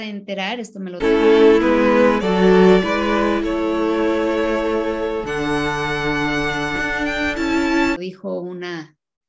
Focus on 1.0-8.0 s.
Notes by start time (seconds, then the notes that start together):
1.00 A3 C#4 E4 A4
1.60 G#3 B3 B4
2.20 F#3 F#4 A4 D5
2.81 G#3 E4 B4
3.42 A3 A4 C#5
5.23 D3 D4 F#5
6.77 D4
7.05 G5
7.35 C#4 E4 A5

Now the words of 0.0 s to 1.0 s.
de enterar, esto me lo